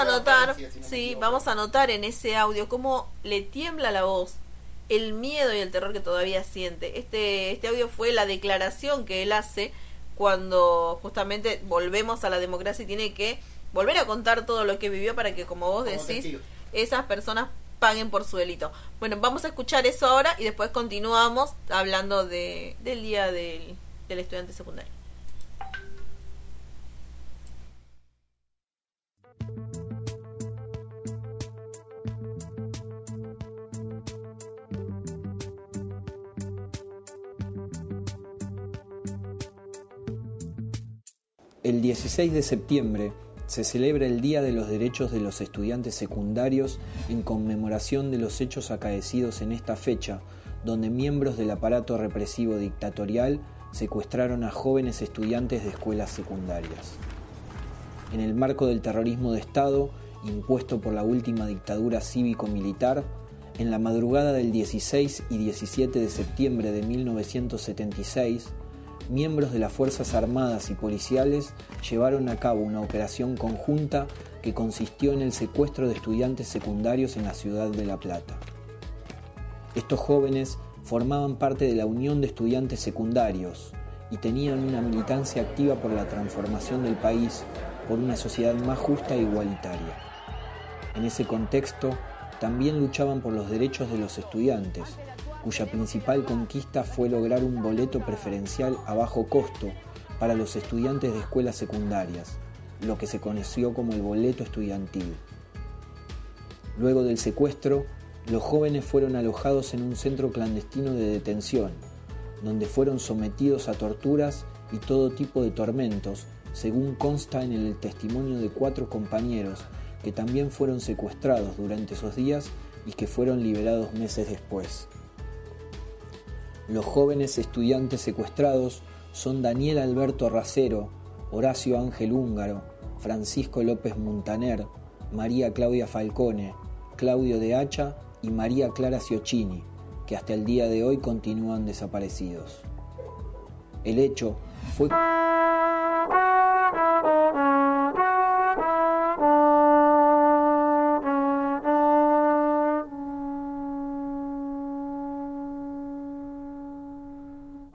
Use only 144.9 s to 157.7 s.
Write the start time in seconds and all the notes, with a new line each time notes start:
144.90 E4
146.11 F#4
146.73 E4
147.04 D#4
147.33 C#4
147.96 F#4
148.58 E4
149.18 D4
151.02 C#4
151.62 D4
152.85 C#4